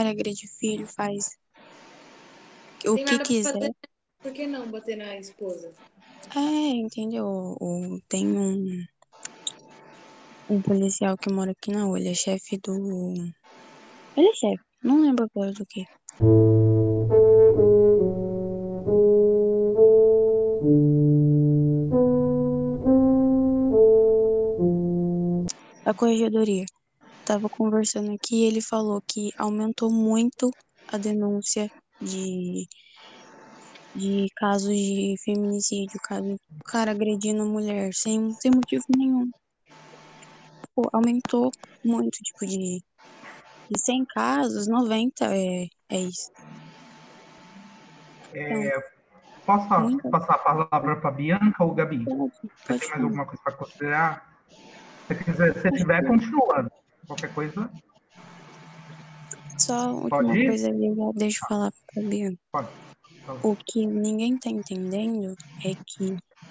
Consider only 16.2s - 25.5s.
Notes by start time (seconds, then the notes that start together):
16.20 A2
17.09 A3
17.56 G#3
17.97 F#3
18.86 G#3
19.75 A3
20.61 D3
21.91 B3
22.84 C4
23.70 A3
24.58 F3